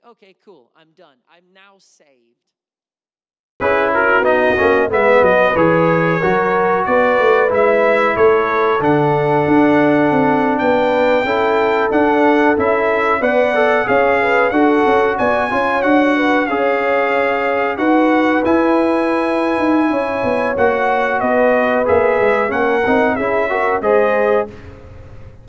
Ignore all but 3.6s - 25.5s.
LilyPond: <<
  \new Staff \with { instrumentName = "trumpet" } { \time 4/4 \tempo 4 = 92 b'8 ais'8 dis''4 e''8 dis''8 cis''4~ | cis''4 d''4 e''4 cis''4 | fis''2~ fis''8. g''4~ g''16~ | g''8. fis''4 e''4 fis''4 f''16~ |
f''8. fis''4 gis''4 fis''4 f''16~ | f''4.~ f''16 fis''4 gis''4~ gis''16~ | gis''2 fis''4 dis''4 | e''4 fis''4 e''4 dis''4 | }
  \new Staff \with { instrumentName = "horn" } { \time 4/4 gis'8 fis'4. b'2 | ais'4 b'2 a'4~ | a'2~ a'8. b'4 a'16~ | a'2~ a'8. d''4 cis''16~ |
cis''16 b'8 a'4 d''8 cis''4 b'8 cis''16~ | cis''4.~ cis''16 b'2~ b'16~ | b'4 cis''2 b'4~ | b'4 ais'4 gis'8 ais'8 c''4 | }
  \new Staff \with { instrumentName = "trombone" } { \time 4/4 e'4 dis'8 cis'8 b4 gis'4 | fis'2 e'2 | d'2.~ d'8. e'16~ | e'8. d'4 e'4 b'8 a'8 gis'16~ |
gis'8. fis'4. f'8 fis'4 gis'16~ | gis'4.~ gis'16 fis'4 e'4~ e'16~ | e'2 fis'2 | gis'4 cis'8 dis'8 e'8 fis'8 gis'4 | }
  \new Staff \with { instrumentName = "tuba" } { \time 4/4 cis'4 b8 ais8 gis8 fis8 e4 | fis4 b8 a8 gis4 a4 | d4 d'4 c'8. b4 cis'16~ | cis'8. d'4 cis'4 b4 cis'16~ |
cis'8. d'8 cis'8 b8 cis'8 d'4 cis'16~ | cis'4.~ cis'16 dis'4 e'4~ e'16~ | e'8 dis'8 cis'8 b8 ais4 b4 | ais8 gis8 ais8 c'8 cis'4 gis4 | }
>>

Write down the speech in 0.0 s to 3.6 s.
okay, cool, I'm done. I'm now saved.